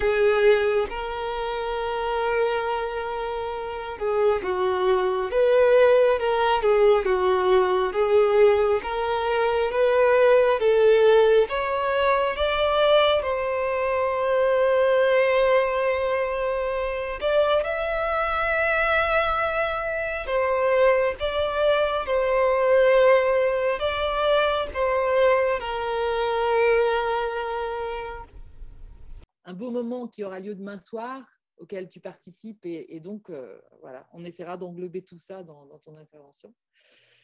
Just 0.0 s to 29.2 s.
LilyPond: \new Staff \with { instrumentName = "violin" } { \time 4/4 \tempo 4 = 68 gis'4 ais'2.~ | ais'8 gis'8 fis'4 b'4 ais'8 gis'8 | fis'4 gis'4 ais'4 b'4 | a'4 cis''4 d''4 c''4~ |
c''2.~ c''8 d''8 | e''2. c''4 | d''4 c''2 d''4 | c''4 ais'2. | }